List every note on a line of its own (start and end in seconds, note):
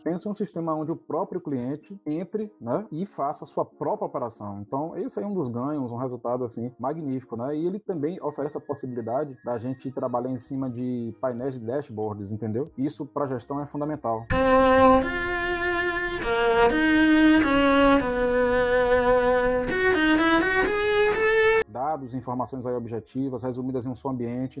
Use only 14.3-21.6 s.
14.31 15.02 C4
15.02 16.22 F4
16.22 16.70 A#3
16.70 17.42 D#4
17.43 18.00 C#4
18.00 19.68 B3
19.70 19.94 F#4
19.94 20.18 D#4
20.18 20.41 E4
20.41 20.65 F#4
20.66 21.14 G#4
21.14 21.62 A4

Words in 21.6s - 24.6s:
Dados, informações aí objetivas, resumidas em um só ambiente.